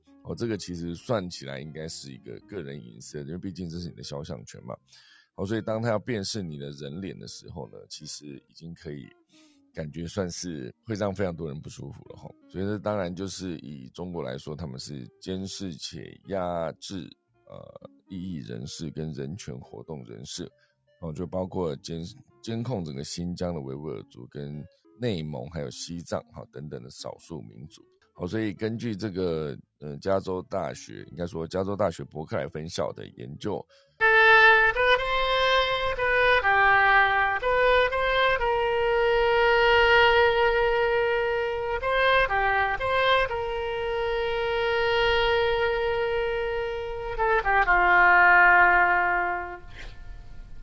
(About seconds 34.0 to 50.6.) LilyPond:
\new Staff \with { instrumentName = "oboe" } { \time 4/4 \tempo 4 = 123 a'4. b'8 c''2 | b'4 g'2 b'4 | c''4 ais'2.~ | ais'1 |
c''4 g'4 c''4 ais'4~ | ais'1~ | ais'2. a'8 g'8 | f'1 | }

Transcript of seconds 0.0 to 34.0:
哦，这个其实算起来应该是一个个人隐私，因为毕竟这是你的肖像权嘛。好，所以当他要辨识你的人脸的时候呢，其实已经可以感觉算是会让非常多人不舒服了哈。所以这当然就是以中国来说，他们是监视且压制呃异议人士跟人权活动人士。哦，就包括监监控整个新疆的维吾尔族、跟内蒙还有西藏哈等等的少数民族。好，所以根据这个呃加州大学，应该说加州大学伯克莱分校的研究，